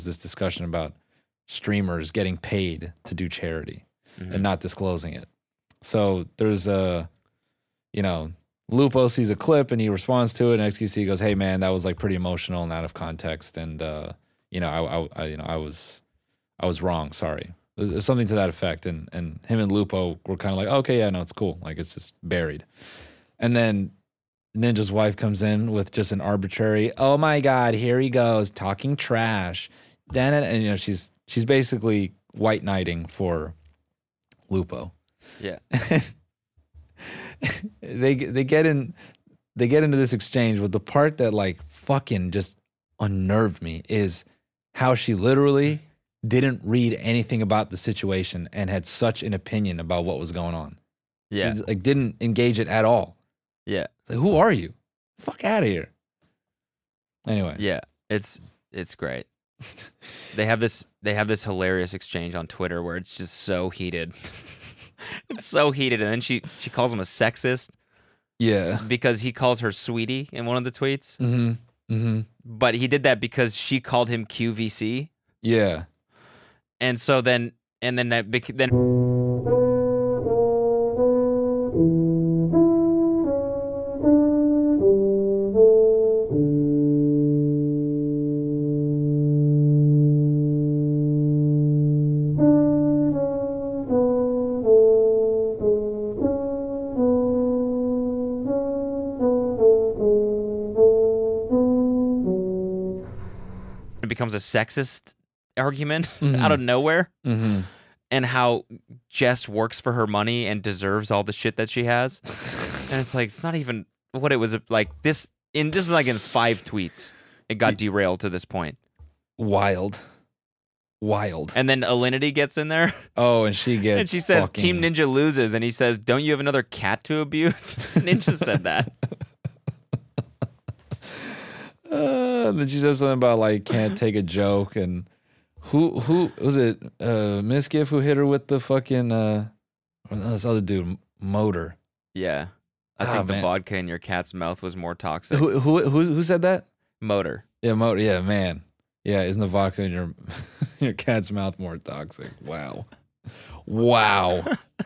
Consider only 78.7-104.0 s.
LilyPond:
\new Staff \with { instrumentName = "tuba" } { \time 4/4 \tempo 4 = 79 b,4 b4 ais4 b4 | e4 e'4 cis'4 d'4 | g4 a4 d2~ | d1~ |
d2 d'4 cis'4 | b4 a4~ a16 gis8. cis'4 | b2 cis'4 b8 a8 | gis4 a4 b4 fis4 | }